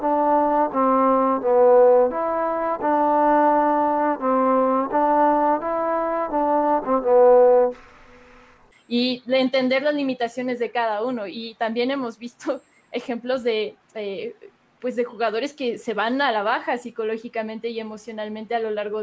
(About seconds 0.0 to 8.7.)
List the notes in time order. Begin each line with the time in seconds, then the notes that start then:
0.00 D4
0.72 C4
1.41 B3
2.10 E4
2.81 D4
4.19 C4
4.91 D4
5.60 E4
6.30 D4
6.84 C4
7.01 B3